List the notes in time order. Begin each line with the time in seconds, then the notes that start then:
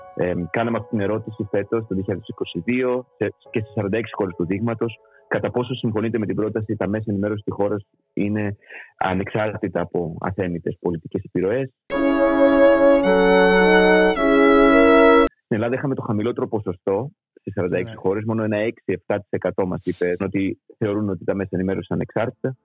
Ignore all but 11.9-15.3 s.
11.90 C#3 C#4 E4 C#5
13.02 F#3 A4 F#5
13.58 D#4
14.15 C#4 E4 G#4 E5
14.71 A#4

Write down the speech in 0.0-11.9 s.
Ε, κάναμε αυτή την ερώτηση φέτος το 2022 και στις 46 χώρες του δείγματος. Κατά πόσο συμφωνείτε με την πρόταση, τα μέσα ενημέρωσης της χώρας είναι ανεξάρτητα από αθέμητες πολιτικές επιρροές.